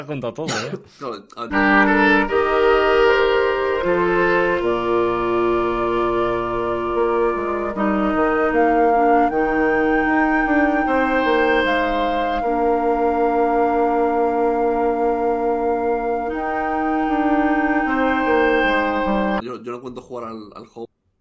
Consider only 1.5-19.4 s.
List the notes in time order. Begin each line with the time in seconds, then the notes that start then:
1.50 G3 D4 G4 A#4
1.86 A4
2.28 D#3 G4 A#4 D#5
3.07 C5
3.81 F3 F4 A4
4.61 A#2 A#4 D5
6.94 A#3
7.35 G#3
7.74 G3 D#4 D#5
8.14 D#3
8.51 A#3 F5
8.93 D4
9.29 D#3 D#4 G5
10.05 D#4
10.46 D4
10.86 C4 C5
11.24 A#3
11.64 G#3 F5
12.41 A#3 D4 A#4
16.27 D#4 G5
17.07 D4
17.85 C4 C5
18.25 A#3
18.63 G#3
19.05 G3